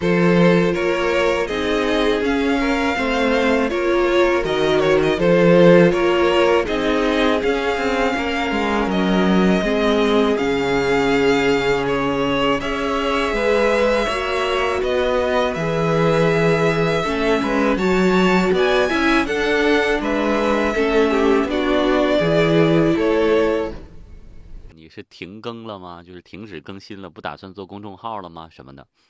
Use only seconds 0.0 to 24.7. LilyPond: <<
  \new Staff \with { instrumentName = "violin" } { \time 4/4 \tempo 4 = 81 c''4 cis''4 dis''4 f''4~ | f''4 cis''4 dis''8 cis''16 dis''16 c''4 | cis''4 dis''4 f''2 | dis''2 f''2 |
cis''4 e''2. | dis''4 e''2. | a''4 gis''4 fis''4 e''4~ | e''4 d''2 cis''4 | }
  \new Staff \with { instrumentName = "violin" } { \time 4/4 a'4 ais'4 gis'4. ais'8 | c''4 ais'2 a'4 | ais'4 gis'2 ais'4~ | ais'4 gis'2.~ |
gis'4 cis''4 b'4 cis''4 | b'2. a'8 b'8 | cis''4 d''8 e''8 a'4 b'4 | a'8 g'8 fis'4 gis'4 a'4 | }
  \new Staff \with { instrumentName = "viola" } { \time 4/4 f'2 dis'4 cis'4 | c'4 f'4 fis'4 f'4~ | f'4 dis'4 cis'2~ | cis'4 c'4 cis'2~ |
cis'4 gis'2 fis'4~ | fis'4 gis'2 cis'4 | fis'4. e'8 d'2 | cis'4 d'4 e'2 | }
  \new Staff \with { instrumentName = "cello" } { \time 4/4 f4 ais4 c'4 cis'4 | a4 ais4 dis4 f4 | ais4 c'4 cis'8 c'8 ais8 gis8 | fis4 gis4 cis2~ |
cis4 cis'4 gis4 ais4 | b4 e2 a8 gis8 | fis4 b8 cis'8 d'4 gis4 | a4 b4 e4 a4 | }
>>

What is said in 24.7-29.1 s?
你是停更了吗？就是停止更新了，不打算做公众号了吗？什么的？